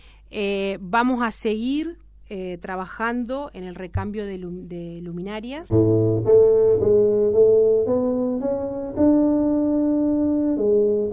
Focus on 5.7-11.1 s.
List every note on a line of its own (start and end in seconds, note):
5.70 6.23 A2
6.25 6.79 A3
6.80 7.33 G#3
7.33 7.86 A3
7.86 8.40 B3
8.40 8.94 C#4
8.96 10.57 D4
10.57 11.11 G#3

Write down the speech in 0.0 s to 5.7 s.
Eh, vamos a seguir eh, trabajando en el recambio de, de luminarias.